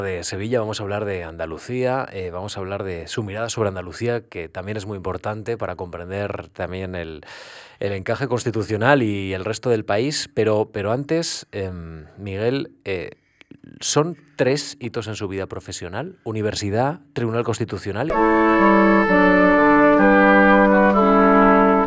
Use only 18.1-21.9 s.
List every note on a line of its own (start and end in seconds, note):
18.10 18.58 A3
18.10 19.06 E4
18.10 19.97 A4
18.10 19.04 C#5
18.58 19.05 G3
19.06 19.54 F#3
19.06 20.93 D4
19.06 19.99 D5
19.56 19.98 D3
19.97 21.85 G3
19.97 20.67 G4
19.97 20.93 B4
20.71 20.93 F#4
20.93 21.86 E4
20.93 21.86 A4
20.99 21.86 C#4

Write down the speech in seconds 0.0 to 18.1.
de Sevilla, vamos a hablar de Andalucía, eh, vamos a hablar de su mirada sobre Andalucía, que también es muy importante para comprender también el, el encaje constitucional y el resto del país. Pero, pero antes, eh, Miguel, eh, ¿son tres hitos en su vida profesional? Universidad, Tribunal Constitucional